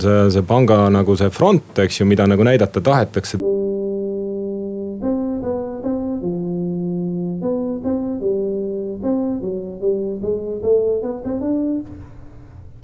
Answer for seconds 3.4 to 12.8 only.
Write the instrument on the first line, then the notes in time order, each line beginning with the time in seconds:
tuba
3.40 G3
5.01 C4
5.42 B3
5.83 C4
6.21 F3
7.41 B3
7.83 C4
8.20 G3
9.02 C4
9.41 F#3
9.80 G3
10.22 G#3
10.62 A3
11.02 B3
11.24 C4
11.40 D4